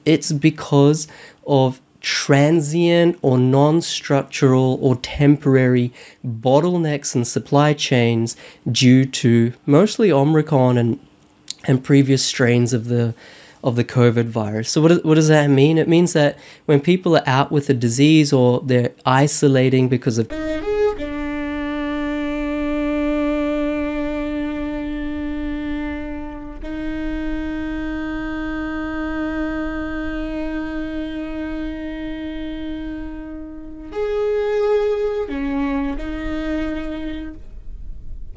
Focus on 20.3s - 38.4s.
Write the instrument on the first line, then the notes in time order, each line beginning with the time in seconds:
viola
20.30 D#4
20.61 G#4
20.97 D4
26.62 D#4
33.92 G#4
35.28 C#4
35.97 D#4